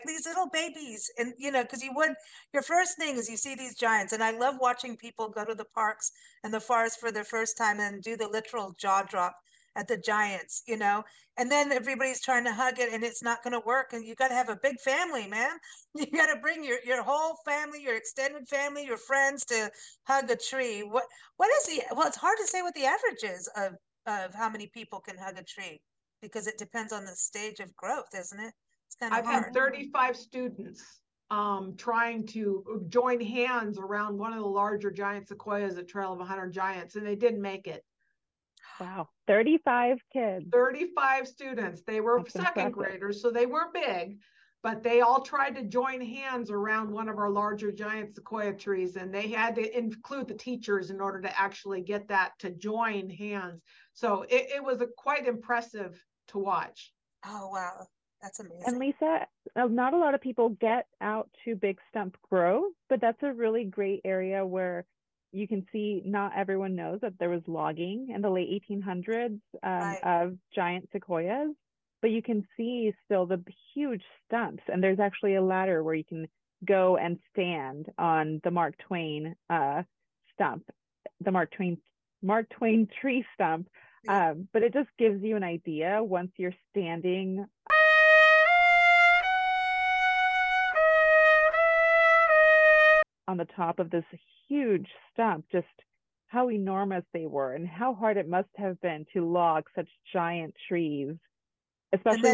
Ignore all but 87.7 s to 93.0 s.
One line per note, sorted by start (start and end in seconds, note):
87.70 88.45 D#5
88.45 89.21 F5
89.22 90.74 F#5
90.74 91.50 D#5
91.52 92.28 E5
92.28 93.03 D#5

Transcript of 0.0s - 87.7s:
these little babies, and you know, because you would your first thing is you see these giants, and I love watching people go to the parks and the forest for their first time and do the literal jaw drop at the giants, you know, and then everybody's trying to hug it, and it's not going to work, and you got to have a big family, man. You got to bring your your whole family, your extended family, your friends to hug a tree. What what is the? Well, it's hard to say what the average is of of how many people can hug a tree because it depends on the stage of growth, isn't it? It's kind of I've hard. had 35 students um, trying to join hands around one of the larger giant sequoias at Trail of 100 Giants, and they didn't make it. Wow, 35 kids. 35 students. They were That's second impressive. graders, so they weren't big, but they all tried to join hands around one of our larger giant sequoia trees, and they had to include the teachers in order to actually get that to join hands. So it, it was a, quite impressive to watch. Oh, wow. That's amazing. And Lisa, uh, not a lot of people get out to Big Stump Grove, but that's a really great area where you can see not everyone knows that there was logging in the late 1800s um, of giant sequoias, but you can see still the huge stumps. And there's actually a ladder where you can go and stand on the Mark Twain uh, stump, the Mark Twain Mark Twain tree stump. Um, but it just gives you an idea once you're standing